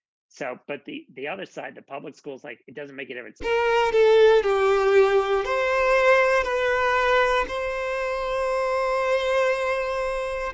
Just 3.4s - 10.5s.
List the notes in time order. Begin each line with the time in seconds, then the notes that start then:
3.42 A#4
3.91 A4
4.43 G4
5.44 C5
6.43 B4
7.48 C5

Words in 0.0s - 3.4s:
So, but the the other side, the public schools, like it doesn't make a difference.